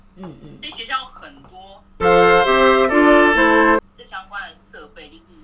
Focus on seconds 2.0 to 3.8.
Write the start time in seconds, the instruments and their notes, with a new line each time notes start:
2.00 bassoon F3, clarinet A4, oboe C5, flute F5
2.45 bassoon C4, clarinet G4, flute E5
2.87 bassoon D4, clarinet F4, oboe A4, flute D5
3.33 bassoon A3, clarinet E4, flute C5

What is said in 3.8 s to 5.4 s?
这相关的设备，就是